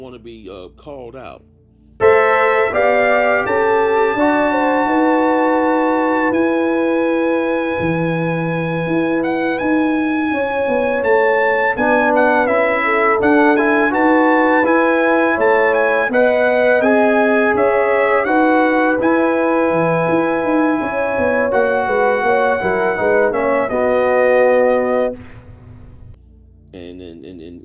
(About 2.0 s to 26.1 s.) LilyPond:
<<
  \new Staff \with { instrumentName = "trumpet" } { \time 4/4 \tempo 4 = 83 e''4 f''4 a''2~ | a''2 gis''2~ | gis''2 fis''8 gis''4.~ | gis''8 a''4 gis''8 fis''8 e''4 fis''8 |
gis''8 a''4 gis''4 a''8 gis''8 fis''8~ | fis''8 gis''4 e''4 fis''4 gis''8~ | gis''2. fis''4~ | fis''4. e''8 dis''2 | }
  \new Staff \with { instrumentName = "horn" } { \time 4/4 c''4 d''4 a'4 d''8 c''8 | b'1~ | b'2.~ b'8 cis''8~ | cis''4. b'4. a'4~ |
a'8 b'2 cis''4 dis''8~ | dis''4. cis''4 b'4.~ | b'2 cis''4. b'8 | cis''8 ais'8 b'8 cis''8 fis'2 | }
  \new Staff \with { instrumentName = "trombone" } { \time 4/4 a'4 g'2 fis'4~ | fis'2 e'2~ | e'1~ | e'4. d'4 e'4 d'8 |
e'8 fis'4 e'2 b'8~ | b'8 gis'2 fis'4 e'8~ | e'2. fis'4~ | fis'8 e'8 dis'8 cis'8 b2 | }
  \new Staff \with { instrumentName = "tuba" } { \time 4/4 a4 b4 cis'4 d'4 | dis'2 e'2 | e4. e'4 dis'4 cis'8 | b8 a4 b4 cis'4 d'8~ |
d'8 dis'4 e'4 a4 b8~ | b8 c'4 cis'4 dis'4 e'8~ | e'8 e8 e'8 dis'8 cis'8 b8 ais8 gis8 | ais8 fis8 gis8 ais8 b2 | }
>>